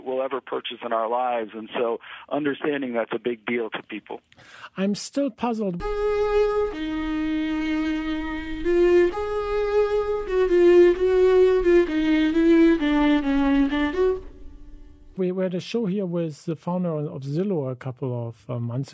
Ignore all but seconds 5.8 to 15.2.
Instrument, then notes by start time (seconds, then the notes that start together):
viola
5.80 G#4
6.72 D#4
8.64 F4
9.12 G#4
10.27 F#4
10.49 F4
10.95 F#4
11.63 F4
11.87 D#4
12.33 E4
12.79 D4
13.22 C#4
13.70 D4
13.93 F#4